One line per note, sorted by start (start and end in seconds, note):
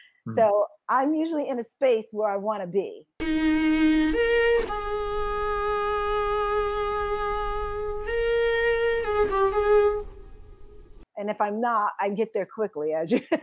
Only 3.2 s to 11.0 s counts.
3.20 4.13 D#4
4.13 4.62 A#4
4.68 8.07 G#4
8.07 9.04 A#4
9.04 9.28 G#4
9.30 9.52 G4
9.52 10.01 G#4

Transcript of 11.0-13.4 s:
And if I'm not, I get there quickly, as you